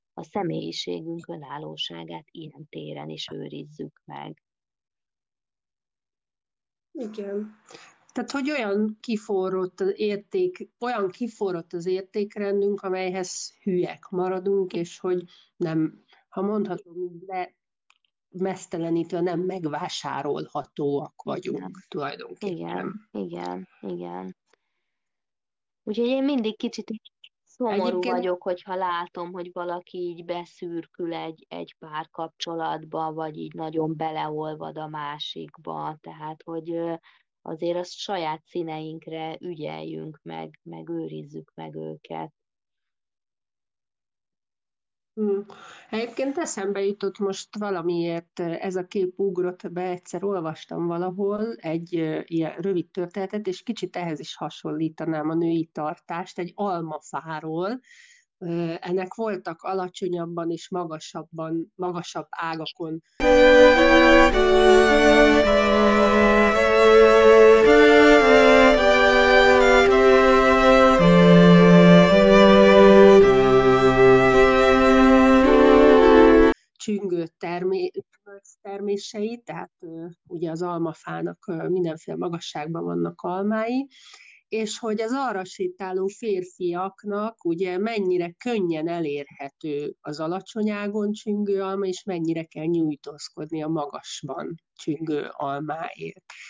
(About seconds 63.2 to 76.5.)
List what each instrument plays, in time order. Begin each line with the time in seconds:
63.20 cello B3, viola D4, violin B4 G5
63.75 viola E4, violin C#5
64.32 cello A3, viola F#4, violin D5 F#5
64.89 viola D4
65.43 cello G#3, viola B4, violin E5
66.53 cello A3, viola A4, violin C#5
67.65 cello D4, violin D5 F5
68.20 cello C4
68.74 cello B3, viola G4, violin G5
69.60 violin F5
69.87 cello C4, violin C5 E5
70.98 cello F3, viola A4, violin D5
72.09 cello G3, viola G4, violin B4
73.20 cello C3, violin G4 E5
74.31 viola C4, cello C4
75.42 viola D4, violin F#4 A4
76.00 viola E4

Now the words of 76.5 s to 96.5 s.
csüngő termé, termései, tehát ugye az almafának mindenféle magasságban vannak almái, és hogy az arra sétáló férfiaknak ugye mennyire könnyen elérhető az alacsonyágon csüngő alma, és mennyire kell nyújtózkodni a magasban csüngő almáért.